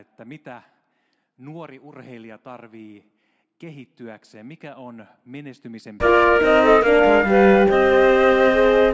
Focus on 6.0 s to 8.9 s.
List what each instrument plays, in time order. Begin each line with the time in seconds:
6.00 cello A#3, horn F4, clarinet A#4, flute D5
6.39 cello C4, horn D#4, flute D#5
6.63 clarinet A4
6.82 cello A#3, horn D4, clarinet A#4, flute F5
7.04 cello G#3
7.24 cello G3, horn G4, clarinet B4
7.67 cello C4, clarinet C5, flute D#5
8.52 horn G#4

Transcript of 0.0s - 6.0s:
että mitä nuori urheilija tarvii kehittyäkseen, mikä on menestymisen